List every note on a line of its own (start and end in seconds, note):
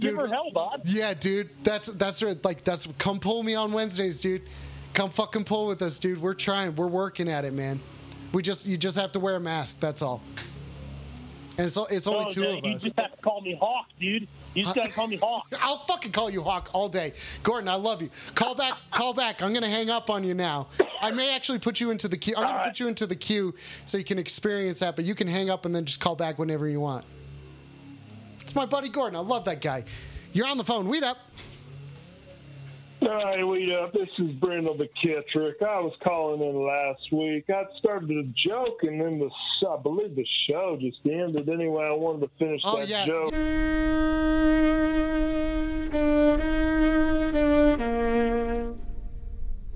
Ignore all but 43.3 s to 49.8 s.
43.30 45.90 D#4
45.92 46.38 D4
46.38 47.32 D#4
47.33 47.78 D4
47.78 48.72 A#3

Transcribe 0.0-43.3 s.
Give Dude, her hell, bud. yeah, dude. That's that's right. Like that's come pull me on Wednesdays, dude. Come fucking pull with us, dude. We're trying. We're working at it, man. We just you just have to wear a mask. That's all. And it's it's only Oh, two of you us. You just have to call me Hawk, dude. You just gotta call me Hawk. I'll fucking call you Hawk all day, Gordon. I love you. Call back, call back. I'm gonna hang up on you now. I may actually put you into the queue. I'm gonna right. put you into the queue so you can experience that. But you can hang up and then just call back whenever you want. It's my buddy Gordon. I love that guy. You're on the phone. Weed up. Hi, wait up. This is Brandon McKittrick. I was calling in last week. I started a joke, and then the I believe the show just ended. Anyway, I wanted to finish Oh that yeah, joke.